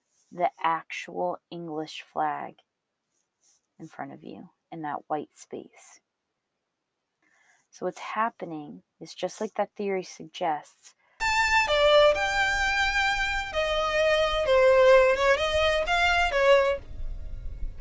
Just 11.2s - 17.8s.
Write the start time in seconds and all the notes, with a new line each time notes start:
11.20 A5
11.67 D5
12.15 G5
13.52 D#5
14.46 C5
15.16 C#5
15.37 D#5
15.86 F5
16.31 C#5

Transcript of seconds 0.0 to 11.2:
the actual English flag in front of you in that white space. So, what's happening is just like that theory suggests